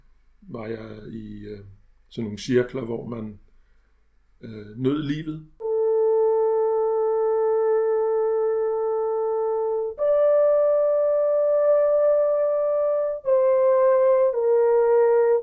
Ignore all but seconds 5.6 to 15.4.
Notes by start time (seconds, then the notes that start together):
5.60 A4
9.97 D5
13.24 C5
14.33 A#4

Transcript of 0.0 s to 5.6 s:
var jeg i øh, sådan nogle cirkler, hvor man øh, nød livet.